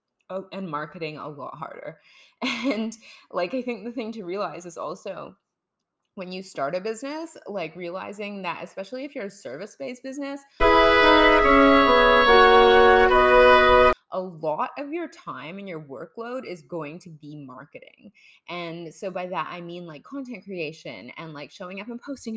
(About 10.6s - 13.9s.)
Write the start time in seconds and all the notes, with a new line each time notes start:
10.60 E4 G#4 B4 E5
11.01 D#4
11.43 C#4 C#5
11.85 B3
12.25 A#3 F#4 F#5
13.09 B3 B4 D#5